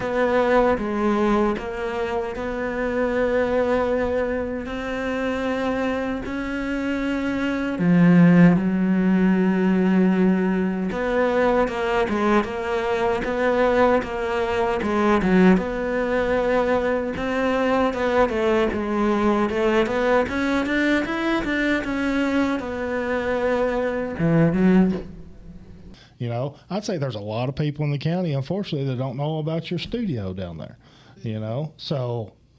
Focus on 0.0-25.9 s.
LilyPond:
\new Staff \with { instrumentName = "cello" } { \time 4/4 \tempo 4 = 77 b4 gis4 ais4 b4~ | b2 c'2 | cis'2 f4 fis4~ | fis2 b4 ais8 gis8 |
ais4 b4 ais4 gis8 fis8 | b2 c'4 b8 a8 | gis4 a8 b8 cis'8 d'8 e'8 d'8 | cis'4 b2 e8 fis8 | }